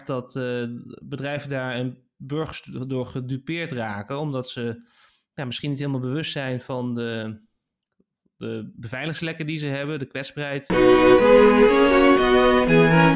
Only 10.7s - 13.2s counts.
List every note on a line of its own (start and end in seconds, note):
10.70 11.18 B2
10.70 11.18 D#4
10.70 11.21 F#4
10.70 11.68 B4
11.18 11.66 G#3
11.18 11.68 B3
11.18 11.90 G#4
11.66 12.15 A#3
11.66 12.17 C#4
11.66 12.17 C#5
11.90 12.64 F#4
12.17 12.92 B3
12.17 12.67 B3
12.17 12.66 D#5
12.67 13.16 E3
12.67 12.89 G#4
12.67 13.16 G#5
12.89 13.16 C#4
12.89 13.14 A#4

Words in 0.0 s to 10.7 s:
dat uh, bedrijven daar en burgers door gedupeerd raken, omdat ze ja, misschien niet helemaal bewust zijn van de, de beveiligingslekken die ze hebben, de kwetsbaarheid